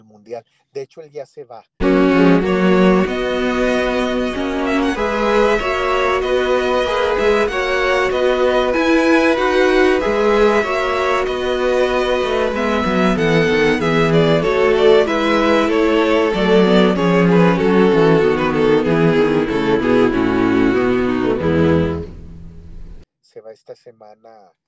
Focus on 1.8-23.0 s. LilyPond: <<
  \new Staff \with { instrumentName = "violin" } { \time 4/4 \tempo 4 = 95 fis'4 cis''4 dis''2~ | dis''8 e''16 fis''16 e''2 dis''4~ | dis''8 e''8 fis''4 dis''4 gis''4 | fis''4 e''2 dis''4~ |
dis''4 e''4 fis''4 e''8 d''8 | cis''8 d''8 e''4 cis''4 d''4 | cis''8 b'8 a'4~ a'16 b'16 a'8 gis'4 | a'8 gis'8 fis'2 e'4 | }
  \new Staff \with { instrumentName = "violin" } { \time 4/4 cis'4 fis'2.~ | fis'4 b'4 cis''4 b'4~ | b'4 cis''4 b'2~ | b'2 cis''4 b'4~ |
b'2 a'4 gis'4 | a'4 b'4 a'2 | gis'4 fis'2 e'4~ | e'2~ e'8 dis'8 b4 | }
  \new Staff \with { instrumentName = "viola" } { \time 4/4 ais8 gis8 ais4 b2 | cis'4 gis'4 fis'2 | gis'4 fis'2 e'4 | fis'4 gis'4 fis'2~ |
fis'4 b2. | fis'4 e'2 a8 b8 | cis'2 b2 | a8 b8 cis'4 b8. a16 gis4 | }
  \new Staff \with { instrumentName = "cello" } { \time 4/4 fis8 f8 fis4 b2 | ais4 gis4 ais4 b4 | ais8 gis8 ais4 b4 e'4 | dis'4 gis4 ais4 b4~ |
b8 a8 gis8 fis8 e8 dis8 e4 | a4 gis4 a4 fis4 | f4 fis8 e8 dis4 e8 dis8 | cis8 b,8 a,4 b,4 e,4 | }
>>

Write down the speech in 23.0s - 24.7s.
se va esta semana